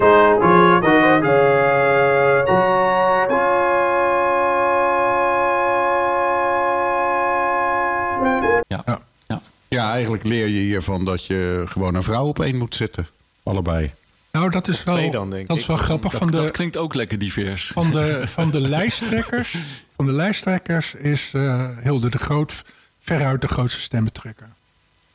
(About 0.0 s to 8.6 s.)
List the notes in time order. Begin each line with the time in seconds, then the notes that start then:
0.00 G#3 D#4 G#4 C5
0.40 F3 F4 C#5
0.81 D#3 F#4 A#4 D#5
1.01 C5
1.20 C#3 G#4 C#5 F5
2.45 F#3 F#4 A#5
3.28 C#4 F4 G#5
8.19 C4 G5
8.41 A#3 G#5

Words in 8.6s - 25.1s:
Ja. Ja. Ja. Ja, eigenlijk leer je hiervan dat je gewoon een vrouw op één moet zetten. Allebei. Nou, dat is wel, twee dan, denk dat is ik. wel grappig. Dat, van, de, dat klinkt ook lekker divers. van, de, van de lijsttrekkers, van de lijsttrekkers is eh, Hilde de Groot veruit de grootste stemmentrekker.